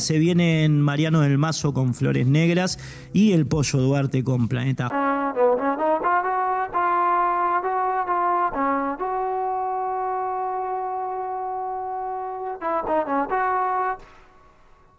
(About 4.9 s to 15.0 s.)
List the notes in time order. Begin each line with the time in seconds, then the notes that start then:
4.90 C#4
5.34 B3
5.57 C#4
5.78 D#4
6.03 F4
6.24 F#4
6.73 F4
7.62 F#4
8.07 F4
8.54 C#4
8.98 F#4
12.60 E4
12.87 D#4
13.06 C#4
13.30 F#4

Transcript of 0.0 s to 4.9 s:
Se vienen Mariano del Mazo con Flores Negras y el Pollo Duarte con Planeta